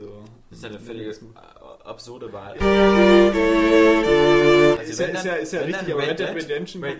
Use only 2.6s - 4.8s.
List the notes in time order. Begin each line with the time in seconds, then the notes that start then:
2.60 G3 G4 A#4 D5
2.94 F4
3.33 A3 E4 A4 C#5
4.03 D3 F4 D5